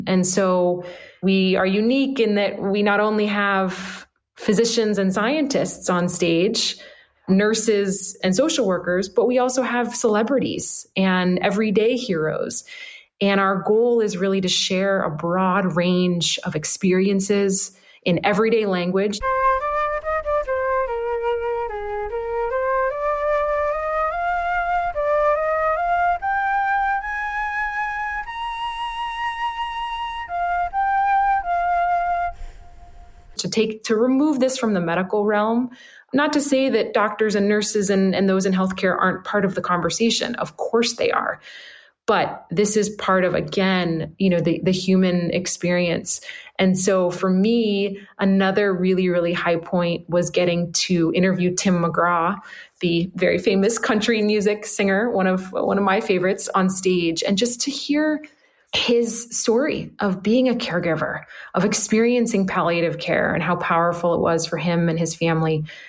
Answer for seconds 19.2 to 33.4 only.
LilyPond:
\new Staff \with { instrumentName = "flute" } { \time 4/4 \tempo 4 = 146 c''4 d''4 dis''8 d''8 c''4 | ais'2 gis'4 ais'4 | c''4 d''2 dis''4 | f''2 d''4 dis''4 |
f''4 g''2 gis''4~ | gis''2 ais''2~ | ais''2. f''4 | g''4.~ g''16 f''2~ f''16 | }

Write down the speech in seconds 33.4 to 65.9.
to take to remove this from the medical realm. Not to say that doctors and nurses and, and those in healthcare aren't part of the conversation. Of course they are. But this is part of again you know the, the human experience. And so for me another really really high point was getting to interview tim mcgraw the very famous country music singer one of one of my favorites on stage. And just to hear his story of being a caregiver, of experiencing palliative care and how powerful it was for him and his family.